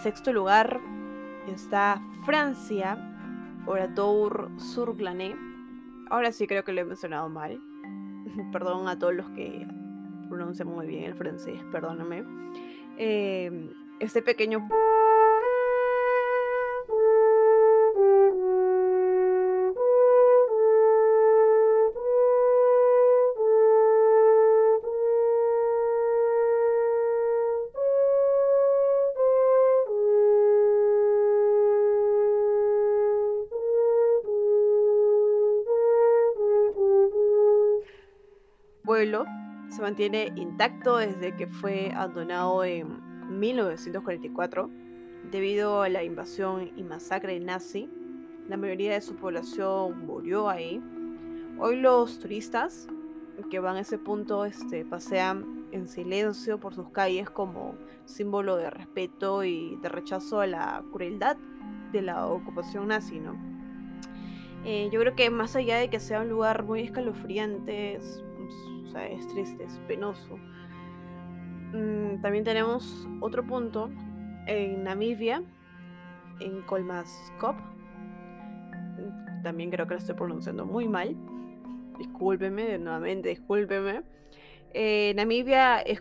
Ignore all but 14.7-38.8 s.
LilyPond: \new Staff \with { instrumentName = "horn" } { \time 4/4 \tempo 4 = 83 a'4 b'2 a'4~ | a'8 g'8 fis'2 b'4 | a'2 b'2 | a'2 ais'2~ |
ais'2 cis''2 | c''4 gis'2.~ | gis'2 ais'4 gis'4~ | gis'4 ais'4 gis'8 g'8 gis'4 | }